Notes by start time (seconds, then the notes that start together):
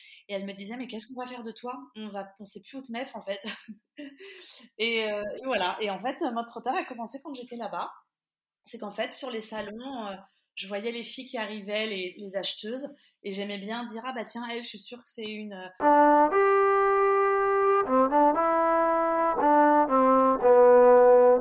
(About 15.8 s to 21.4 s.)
15.80 D4
16.31 G4
17.86 C4
18.10 D4
18.34 E4
19.40 D4
19.88 C4
20.42 B3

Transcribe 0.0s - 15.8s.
Et elles me disaient, mais qu'est-ce qu'on va faire de toi? On va, on sait plus où te mettre en fait. et, euh, et, voilà. Et en fait, mode trotteur a commencé quand j'étais là-bas. C'est qu'en fait, sur les salons je voyais les filles qui arrivaient, les, acheteuses, et j'aimais bien dire ah bah tiens elle, je suis sûre que c'est une